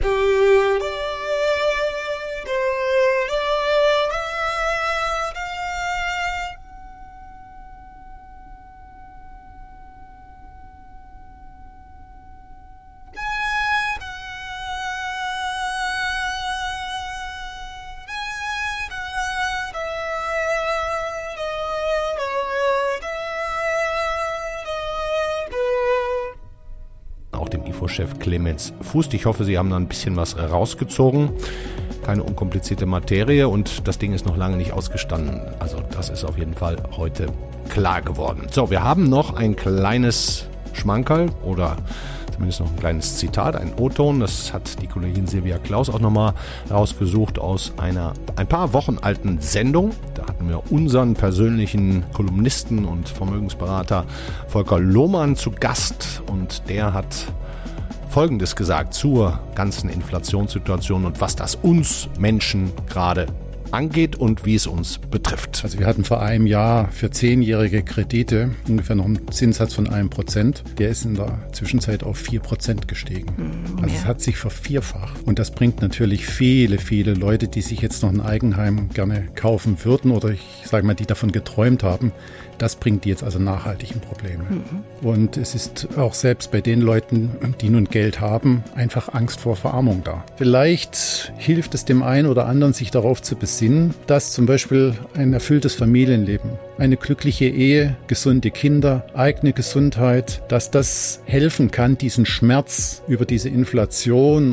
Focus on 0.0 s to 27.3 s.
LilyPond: \new Staff \with { instrumentName = "violin" } { \time 4/4 \tempo 4 = 73 g'4 d''2 c''4 | d''4 e''4. f''4. | fis''1~ | fis''1 |
gis''4 fis''2.~ | fis''2 gis''4 fis''4 | e''2 dis''4 cis''4 | e''2 dis''4 b'4 | }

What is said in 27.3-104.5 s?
auch dem IFO-Chef Clemens Fußt. Ich hoffe, Sie haben da ein bisschen was rausgezogen. Keine unkomplizierte Materie und das Ding ist noch lange nicht ausgestanden. Also das ist auf jeden Fall heute klar geworden. So, wir haben noch ein kleines Schmankerl oder Zumindest noch ein kleines Zitat, ein O-Ton. Das hat die Kollegin Silvia Klaus auch nochmal rausgesucht aus einer ein paar Wochen alten Sendung. Da hatten wir unseren persönlichen Kolumnisten und Vermögensberater Volker Lohmann zu Gast und der hat Folgendes gesagt zur ganzen Inflationssituation und was das uns Menschen gerade angeht und wie es uns betrifft. Also wir hatten vor einem Jahr für zehnjährige Kredite ungefähr noch einen Zinssatz von einem Prozent. Der ist in der Zwischenzeit auf vier Prozent gestiegen. Mhm, also es hat sich vervierfacht. Und das bringt natürlich viele, viele Leute, die sich jetzt noch ein Eigenheim gerne kaufen würden oder ich sage mal, die davon geträumt haben, das bringt die jetzt also nachhaltig in Probleme. Mhm. Und es ist auch selbst bei den Leuten, die nun Geld haben, einfach Angst vor Verarmung da. Vielleicht hilft es dem einen oder anderen, sich darauf zu besinnen, dass zum Beispiel ein erfülltes Familienleben, eine glückliche Ehe, gesunde Kinder, eigene Gesundheit, dass das helfen kann, diesen Schmerz über diese Inflation